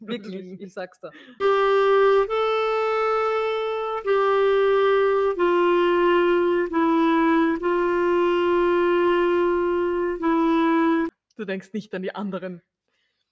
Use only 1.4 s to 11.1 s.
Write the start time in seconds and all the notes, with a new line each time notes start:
1.40 G4
2.27 A4
4.04 G4
5.36 F4
6.69 E4
7.60 F4
10.19 E4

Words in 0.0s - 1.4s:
Wirklich, ich sag's dir.